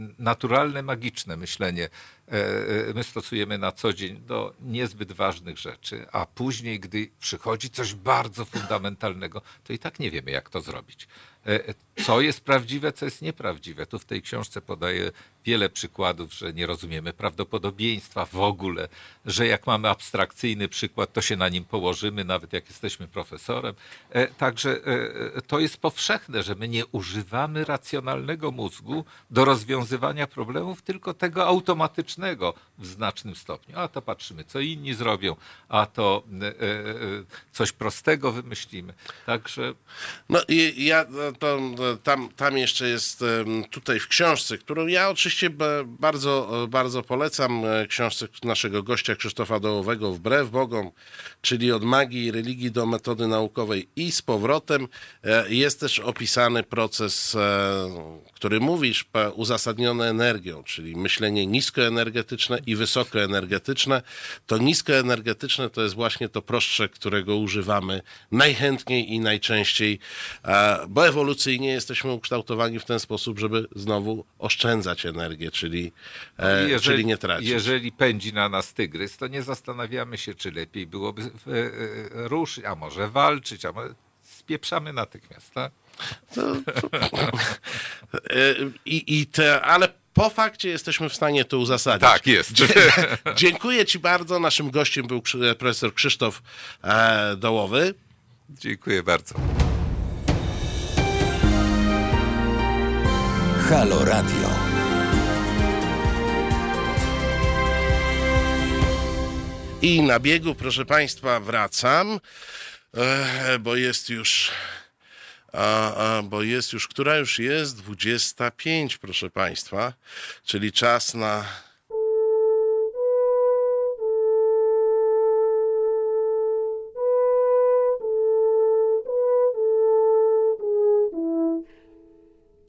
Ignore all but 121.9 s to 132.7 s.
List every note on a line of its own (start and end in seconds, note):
121.90 122.93 A4
122.93 123.98 B4
123.98 126.95 A4
126.95 127.99 B4
128.00 129.04 A4
129.05 129.54 B4
129.54 130.58 A4
130.59 131.11 G#4
131.12 131.64 E4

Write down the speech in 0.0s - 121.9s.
naturalne magiczne myślenie my stosujemy na co dzień do niezbyt ważnych rzeczy, a później, gdy przychodzi coś bardzo fundamentalnego, to i tak nie wiemy, jak to zrobić. E, co jest prawdziwe, co jest nieprawdziwe. Tu w tej książce podaję wiele przykładów, że nie rozumiemy prawdopodobieństwa w ogóle, że jak mamy abstrakcyjny przykład, to się na nim położymy, nawet jak jesteśmy profesorem. E, także e, to jest powszechne, że my nie używamy racjonalnego mózgu do rozwiązywania problemów, tylko tego automatycznego w znacznym stopniu. A to patrzymy, co inni zrobią, a to coś prostego wymyślimy. Także. No i ja to, tam, tam jeszcze jest tutaj w książce, którą ja oczywiście bardzo, bardzo polecam, e, książce naszego gościa Krzysztofa Dołowego Wbrew Bogom, czyli od magii i religii do metody naukowej i z powrotem. E, jest też opisany proces, e, który mówisz, uzasadniony energią, czyli myślenie niskoenergetyczne i wysokoenergetyczne. To niskoenergetyczne to jest właśnie to prostsze, którego używamy najchętniej i najczęściej, bo ewolucyjnie jesteśmy ukształtowani w ten sposób, żeby znowu oszczędzać energię, czyli, no jeżeli, czyli nie tracić. Jeżeli pędzi na nas tygrys, to nie zastanawiamy się, czy lepiej byłoby e, e, ruszyć, a może walczyć, a może spieprzamy natychmiast, tak? To, to, e, I, i te, ale po fakcie jesteśmy w stanie to uzasadnić. Tak, jest. Dziękuję Ci bardzo. Naszym gościem był profesor Krzysztof Dołowy. Dziękuję bardzo. Halo Radio. I na biegu, proszę Państwa, wracam, bo jest już. A, a, bo jest już, która już jest 25, proszę Państwa, czyli czas na